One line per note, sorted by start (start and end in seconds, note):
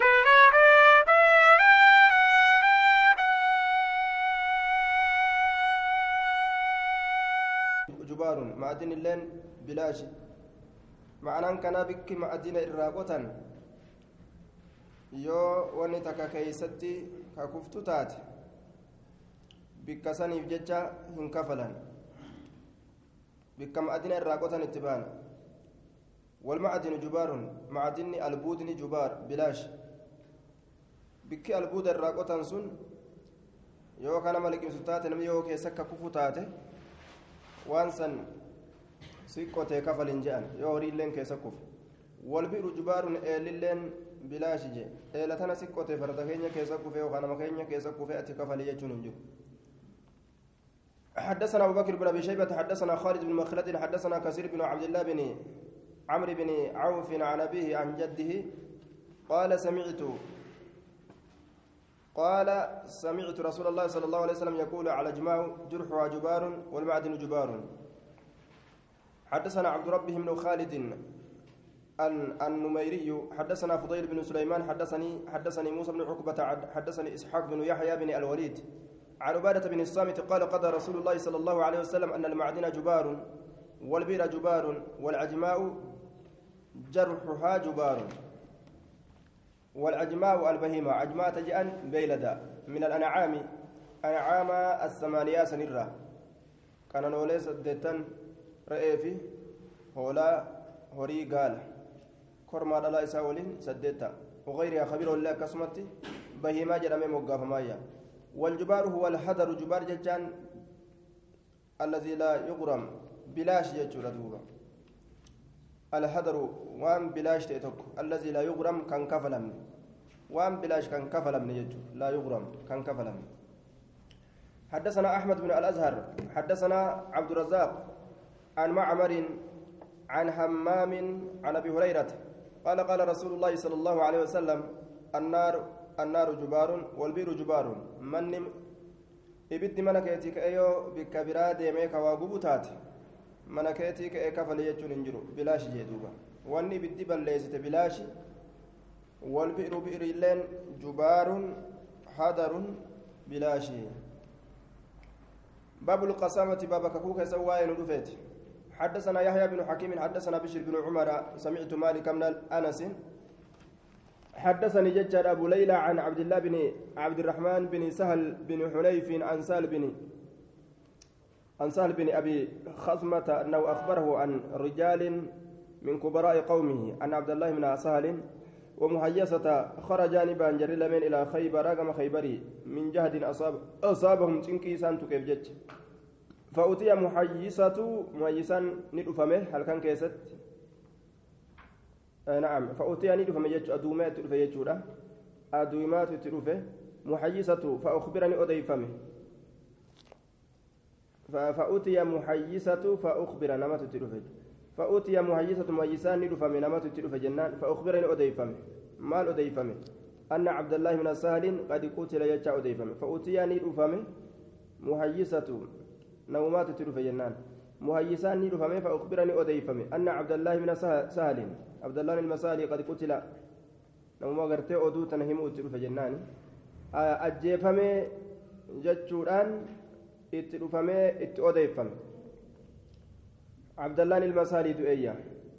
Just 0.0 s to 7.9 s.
0.00 0.24 B4
0.24 0.50 C#5
0.52 1.04 D5
1.06 1.58 E5
1.58 2.10 G5
2.10 2.62 F#5
2.62 3.15 G5
3.17 7.88 F#5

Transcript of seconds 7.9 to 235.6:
جبار معدن اللين بلاش. Ma'anaan kanaa bikki ma'adina irraa qotan yoo wanni takka keeysatti kakuftu taate bikka saniif jecha hin kafalan bikka ma'adina irraa qotan itti baana والمعدن جبار معدن البودن جبار بلاش بكي البود الراقوتان سن يو كان ملك سلطات نمي يو كيسك كفو تاته وانسن siqqotee kafalin je'an yoo horiilleen keessa kufe walbi'ru jubaaruun eelilleen bilaashi je eela tana siqqotee farda keenya keessa kufe yookaan nama keenya keessa kufe ati kafali jechuun hin jiru حدثنا أبو بكر بن أبي شيبة حدثنا خالد بن مخلد حدثنا كثير بن عبد الله بن عمرو بن عوف عن أبيه عن جده قال سمعت قال سمعت رسول الله صلى الله عليه وسلم يقول على جماع جرحها جبار والمعدن جبار حدثنا عبد ربه بن خالد النميري حدثنا فضيل بن سليمان حدثني حدثني موسى بن عقبة حدثني إسحاق بن يحيى بن الوليد. عن عبادة بن الصامت قال قضى رسول الله صلى الله عليه وسلم أن المعدن جبار والبير جبار والعجماء جرحها جبار والعجماء البهيمة. عجماء تجأن بيلدا من الأنعام أنعام الثمانية سنرة. كان نوليس الدتن re'ee fi hoolaa horii gaala. Kormaa dhalaa isaa waliin saddeetta. وغيرها خبير الله كسمتي بهيما جرمي مقافمايا والجبار هو الحذر جبار ججان الذي لا يغرم بلاش يجور دوبا الحذر وان بلاش تيتوك الذي لا يغرم كان كفلم وان بلاش كان كفلم يجو لا يغرم كفلم حدثنا أحمد بن الأزهر حدثنا عبد الرزاق عن معمر عن حمام عن أبي هريرة قال قال رسول الله صلى الله عليه وسلم النار النار جبار والبير جبار من waa gubu taate mana keetii ka'ee kafale jechuun hin jiru bilaashi jee duuba wanni ibiddi balleessite bilaashi walbi'ru bi'riilleen jubaarun hadarun bilaashi باب القسامة باب كفوك سواء ندفت حدثنا يحيى بن حكيم حدثنا بشر بن عمر سمعت مالك من أنس. حدثني ججر أبو ليلى عن عبد الله بن عبد الرحمن بن سهل بن حنيف عن سهل بن عن سهل بن أبي خصمة أنه أخبره عن رجال من كبراء قومه أن عبد الله بن سهل ومحيصة خرجان بانجر لمن إلى خيبر كما خيبري من جهد أصاب أصابهم تنكي سانتو كيف جج. فأتي محيصة محيصا ندفمه هل كان كيست؟ نعم. فأتي ندفمه جج أدومات تدفه ججورة أدومات تدفه محيصة فأخبرني أديفمه. فأتي محيصة فأخبر نمت تدفه فأتي محيصة محيصان ندفمه نمت تدفه جنان. فأخبرني أديفمه. مال أديفمه؟ أن عبد الله بن سهل قد قتل يجا أديفمه. فأتي ندفمه. محيصة نومات تدفه جنان. مهيسان ندفمه فأخبرني أديفمه أن عبد الله بن سهل. عبد الله المسالي قد قتل. نوما غرتي أدو تنهم تدفه جنان. أجيفمه جتشوران اتدفمه اتأديفمه عبد الله المسالي دؤيا.